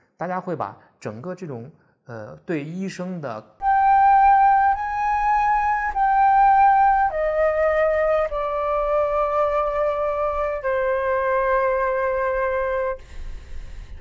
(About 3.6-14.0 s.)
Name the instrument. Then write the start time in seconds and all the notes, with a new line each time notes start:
flute
3.60 G5
4.74 G#5
5.94 G5
7.10 D#5
8.30 D5
10.62 C5